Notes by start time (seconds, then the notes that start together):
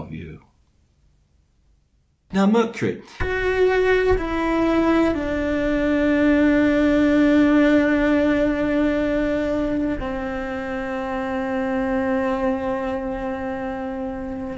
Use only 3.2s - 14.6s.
3.20 F#4
4.17 E4
5.14 D4
10.00 C4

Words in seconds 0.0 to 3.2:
view. Now Mercury,